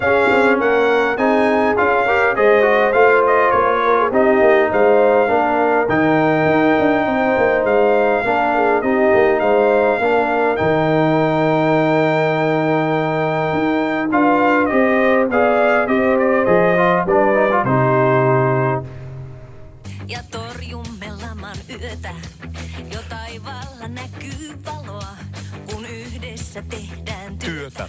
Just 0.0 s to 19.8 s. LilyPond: <<
  \new Staff \with { instrumentName = "trumpet" } { \time 4/4 \tempo 4 = 102 f''4 fis''4 gis''4 f''4 | dis''4 f''8 dis''8 cis''4 dis''4 | f''2 g''2~ | g''4 f''2 dis''4 |
f''2 g''2~ | g''1 | f''4 dis''4 f''4 dis''8 d''8 | dis''4 d''4 c''2 | }
  \new Staff \with { instrumentName = "horn" } { \time 4/4 gis'4 ais'4 gis'4. ais'8 | c''2~ c''8 ais'16 gis'16 g'4 | c''4 ais'2. | c''2 ais'8 gis'8 g'4 |
c''4 ais'2.~ | ais'1 | b'4 c''4 d''4 c''4~ | c''4 b'4 g'2 | }
  \new Staff \with { instrumentName = "trombone" } { \time 4/4 cis'2 dis'4 f'8 g'8 | gis'8 fis'8 f'2 dis'4~ | dis'4 d'4 dis'2~ | dis'2 d'4 dis'4~ |
dis'4 d'4 dis'2~ | dis'1 | f'4 g'4 gis'4 g'4 | gis'8 f'8 d'8 dis'16 f'16 dis'2 | }
  \new Staff \with { instrumentName = "tuba" } { \time 4/4 cis'8 c'8 ais4 c'4 cis'4 | gis4 a4 ais4 c'8 ais8 | gis4 ais4 dis4 dis'8 d'8 | c'8 ais8 gis4 ais4 c'8 ais8 |
gis4 ais4 dis2~ | dis2. dis'4 | d'4 c'4 b4 c'4 | f4 g4 c2 | }
>>